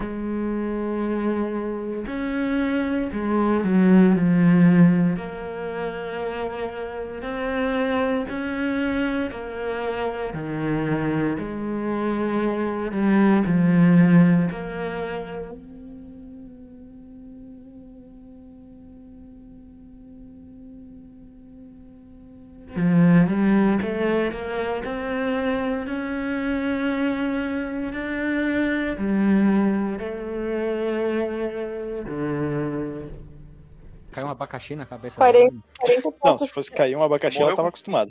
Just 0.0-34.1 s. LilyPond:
\new Staff \with { instrumentName = "cello" } { \time 4/4 \tempo 4 = 58 gis2 cis'4 gis8 fis8 | f4 ais2 c'4 | cis'4 ais4 dis4 gis4~ | gis8 g8 f4 ais4 c'4~ |
c'1~ | c'2 f8 g8 a8 ais8 | c'4 cis'2 d'4 | g4 a2 d4 | }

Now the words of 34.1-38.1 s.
Caiu um Assim. abacaxi na cabeça 40. dela. 40 e Não, se fosse cair um abacaxi, Morreu ela tava acostumada.